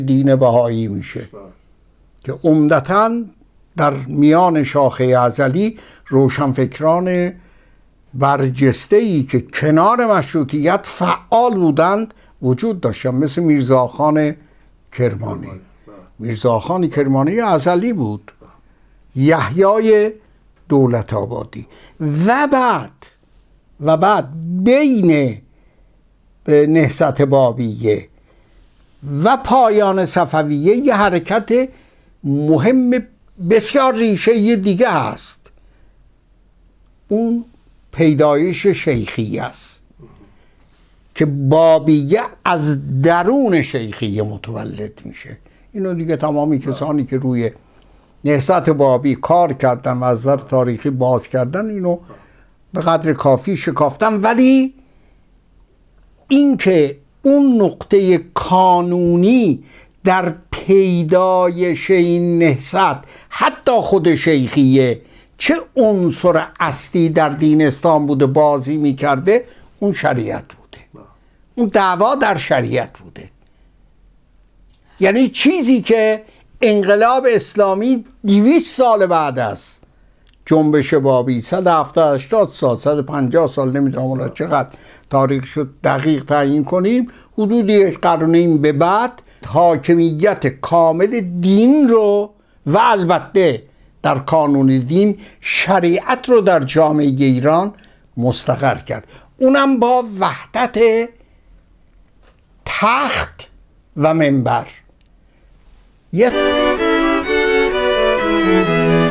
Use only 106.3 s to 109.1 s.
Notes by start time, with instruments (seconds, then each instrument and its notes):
106.30 cello B3, viola D4, violin G4 D5
106.57 violin F#4
106.76 cello C#4, violin E4 E5, viola A4
107.01 viola G4
107.23 cello D4, viola F#4, violin A4 F#5
107.47 cello C#4
107.71 cello B3, violin B4 D5
107.94 cello A3
108.17 cello G#3, viola E4, violin E5
108.43 cello F#3, violin A4
108.64 cello E3, viola B3, violin G#4
108.89 violin D5